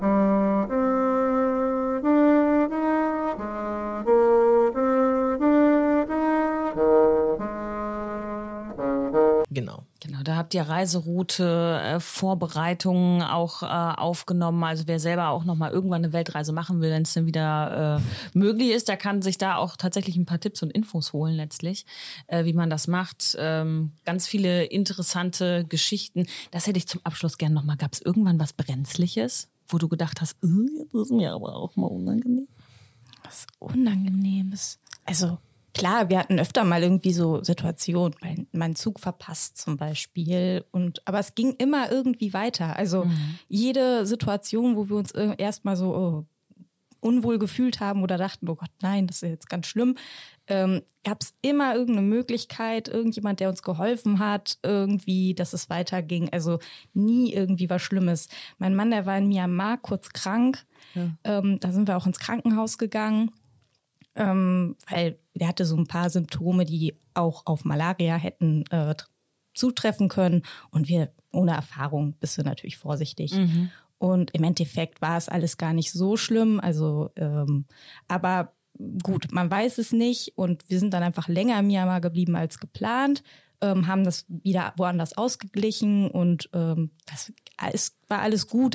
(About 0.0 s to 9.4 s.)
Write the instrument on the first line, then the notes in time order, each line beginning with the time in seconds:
bassoon
0.00 G3
0.68 C4
2.02 D4
2.69 D#4
3.37 G#3
4.04 A#3
4.73 C4
5.38 D4
6.08 D#4
6.74 D#3
7.38 G#3
8.77 C#3
9.11 D#3